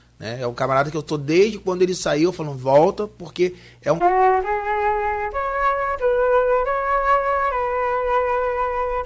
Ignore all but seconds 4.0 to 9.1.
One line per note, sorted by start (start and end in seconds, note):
4.00 4.41 F#4
4.43 5.31 G#4
5.32 5.98 C#5
5.99 6.65 B4
6.65 7.51 C#5
7.51 9.04 B4